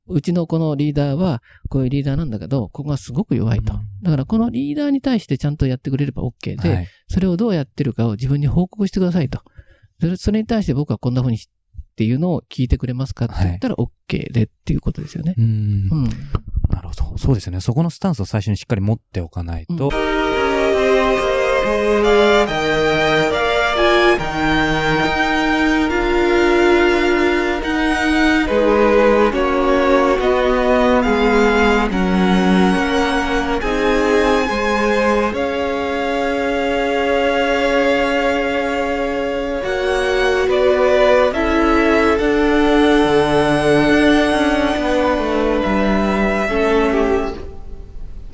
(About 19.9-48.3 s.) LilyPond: <<
  \new Staff \with { instrumentName = "violin" } { \time 4/4 \tempo 4 = 70 dis''2~ dis''8 f''8 g''4 | f''8 gis''8 g''2 f''4~ | f''4 fis''4 b'4 cis''4 | dis''4 f''4 fis''2 |
gis''2 f''2~ | f''2. fis''4 | d''4 e''4 fis''2~ | fis''2 e''2 | }
  \new Staff \with { instrumentName = "violin" } { \time 4/4 ais'4 c''4. d''8 dis''4 | d''4 ais'2.~ | ais'2 gis'4 fis'4~ | fis'4 gis'4 ais'2 |
gis'4 c''4 cis''2~ | cis''1 | b'4 a'2.~ | a'4 b'2 a'8 g'8 | }
  \new Staff \with { instrumentName = "viola" } { \time 4/4 g'2 gis'4 ais'4~ | ais'8 f'8 dis'2 f'4~ | f'4 dis'2 cis'4 | b2 cis'2 |
dis'4 gis'2.~ | gis'2. fis'4~ | fis'4 e'4 d'2~ | d'2. cis'4 | }
  \new Staff \with { instrumentName = "cello" } { \time 4/4 dis'8 cis'8 c'8 ais8 gis4 dis4 | ais4 dis4 dis'4 d'4~ | d'4 dis'4 gis4 ais4 | b4 gis4 fis4 ais4 |
c'4 gis4 cis'2~ | cis'2. ais4 | b4 cis'4 d'4 d4 | d'8 cis'8 b8 a8 g4 a4 | }
>>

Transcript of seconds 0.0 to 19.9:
うちのこのリーダーは、こういうリーダーなんだけど、ここがすごく弱いとうん。だからこのリーダーに対してちゃんとやってくれれば OK で、はい。それをどうやってるかを自分に報告してくださいと。それそれに対して僕はこんな風にしっていうのを聞いてくれますかって言ったら OK でっていうことですよね。うーんう。ん。そうですよね。そこのスタンスを最初にしっかり持っておかないうんと。